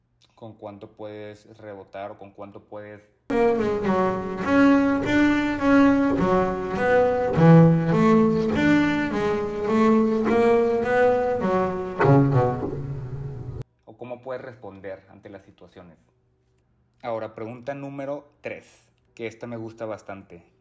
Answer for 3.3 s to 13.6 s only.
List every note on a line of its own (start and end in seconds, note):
3.30 3.58 A#3
3.58 3.85 G#3
3.85 4.43 F#3
4.44 5.03 C#4
5.05 5.59 D4
5.59 6.17 C#4
6.19 6.76 F#3
6.76 7.35 B3
7.36 7.92 E3
7.92 8.50 A3
8.55 9.11 D4
9.11 9.68 G#3
9.68 10.26 A3
10.29 10.83 A#3
10.83 11.41 B3
11.41 11.99 F#3
12.04 12.33 C#3
12.33 12.62 B2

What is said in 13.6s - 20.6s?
o cómo puedes responder ante las situaciones. Ahora, pregunta número 3, que esta me gusta bastante.